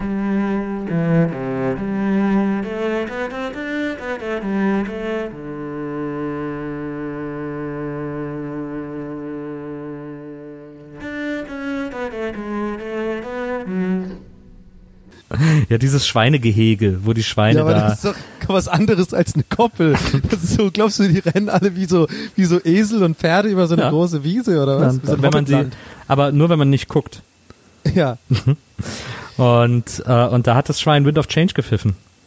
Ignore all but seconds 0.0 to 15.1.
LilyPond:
\new Staff \with { instrumentName = "cello" } { \time 4/4 \tempo 4 = 136 g2 e4 c4 | g2 a4 b8 c'8 | d'4 b8 a8 g4 a4 | d1~ |
d1~ | d1~ | d4 d'4 cis'4 b8 a8 | gis4 a4 b4 fis4 | }